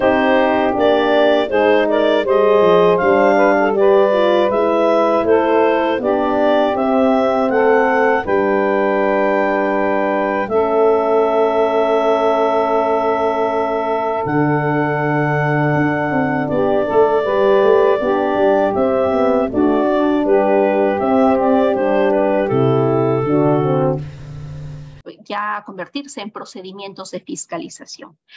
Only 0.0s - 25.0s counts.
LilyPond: <<
  \new Staff \with { instrumentName = "clarinet" } { \time 4/4 \tempo 4 = 80 c''4 d''4 c''8 d''8 dis''4 | f''4 d''4 e''4 c''4 | d''4 e''4 fis''4 g''4~ | g''2 e''2~ |
e''2. fis''4~ | fis''2 d''2~ | d''4 e''4 d''4 b'4 | e''8 d''8 c''8 b'8 a'2 | }
  \new Staff \with { instrumentName = "saxophone" } { \time 4/4 g'2 gis'8 ais'8 c''4~ | c''8 b'16 a'16 b'2 a'4 | g'2 a'4 b'4~ | b'2 a'2~ |
a'1~ | a'2 g'8 a'8 b'4 | g'2 fis'4 g'4~ | g'2. fis'4 | }
  \new Staff \with { instrumentName = "horn" } { \time 4/4 dis'4 d'4 dis'4 gis'4 | d'4 g'8 f'8 e'2 | d'4 c'2 d'4~ | d'2 cis'2~ |
cis'2. d'4~ | d'2. g'4 | d'4 c'8 b8 a8 d'4. | c'4 d'4 e'4 d'8 c'8 | }
  \new Staff \with { instrumentName = "tuba" } { \time 4/4 c'4 ais4 gis4 g8 f8 | g2 gis4 a4 | b4 c'4 a4 g4~ | g2 a2~ |
a2. d4~ | d4 d'8 c'8 b8 a8 g8 a8 | b8 g8 c'4 d'4 g4 | c'4 g4 c4 d4 | }
>>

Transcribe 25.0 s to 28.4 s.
ya convertirse en procedimientos de fiscalización.